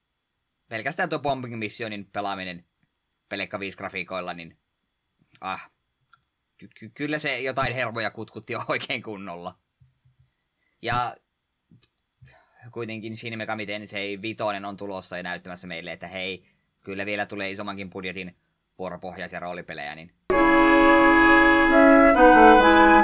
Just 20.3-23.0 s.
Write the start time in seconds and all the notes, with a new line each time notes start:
20.30 C#3 E4 G#4 C#5
21.68 C#4 E5
22.13 B3 D#4 B4 F#5
22.34 A3
22.58 G#3 E4 G#5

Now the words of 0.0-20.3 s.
Pelkästään tuo Bombing Missionin pelaaminen pelekka 5 grafiikoilla, niin ah, ky- ky- kyllä se jotain hermoja kutkutti oikein kunnolla. Ja kuitenkin Shin Megami Tensei Vitoinen on tulossa ja näyttämässä meille, että hei, kyllä vielä tulee isommankin budjetin vuoropohjaisia roolipelejä, niin